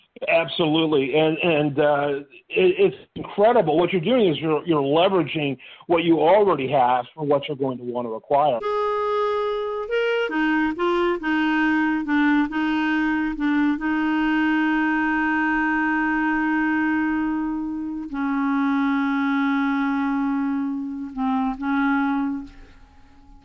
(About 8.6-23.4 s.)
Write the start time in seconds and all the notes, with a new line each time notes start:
8.60 G#4
9.88 A#4
10.29 D#4
10.76 F4
11.20 D#4
12.04 D4
12.48 D#4
13.36 D4
13.77 D#4
18.09 C#4
21.13 C4
21.57 C#4